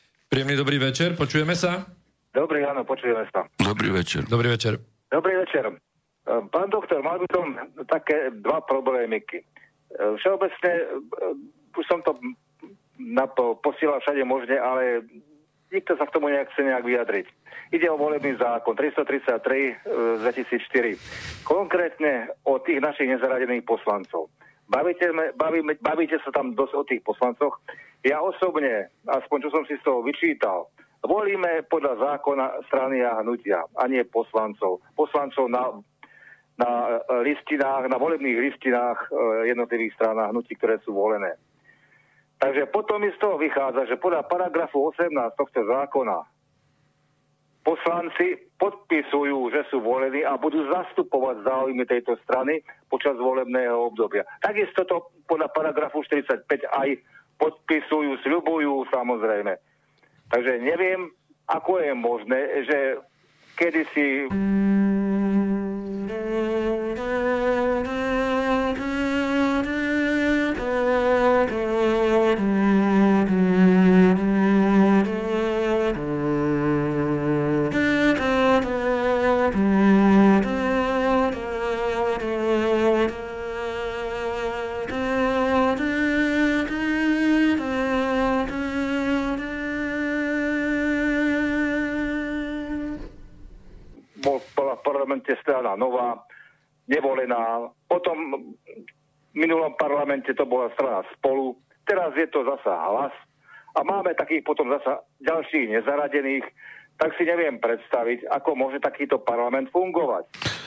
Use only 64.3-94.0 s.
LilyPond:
\new Staff \with { instrumentName = "cello" } { \time 4/4 \tempo 4 = 67 g2 a4 b4 | c'4 cis'4 d'4 b4 | a4 g4 fis4 g4 | a4 d2 d'8 c'8 |
b4 g4 c'4 ais4 | a4 ais2 c'4 | d'4 dis'4 c'4 cis'4 | d'1 | }